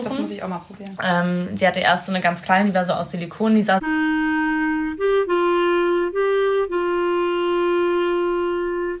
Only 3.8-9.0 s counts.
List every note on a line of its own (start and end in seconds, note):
3.81 4.96 D#4
4.97 5.26 G4
5.26 6.12 F4
6.12 6.68 G4
6.68 8.99 F4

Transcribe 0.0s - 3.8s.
das muss ich auch mal probieren. Ähm, sie hatte erst so eine ganz kleine, die war so aus Silikon, die sah